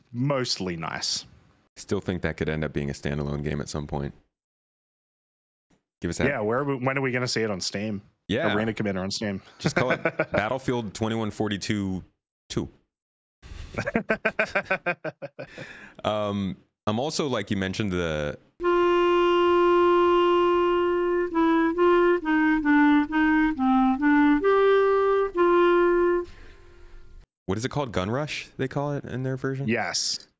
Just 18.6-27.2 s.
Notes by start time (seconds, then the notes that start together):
18.60 F4
21.30 E4
21.74 F4
22.21 D#4
22.61 D4
23.08 D#4
23.54 C4
23.97 D4
24.40 G4
25.34 F4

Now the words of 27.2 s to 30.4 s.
what is it called? Gun Rush, they call it in their version? yes.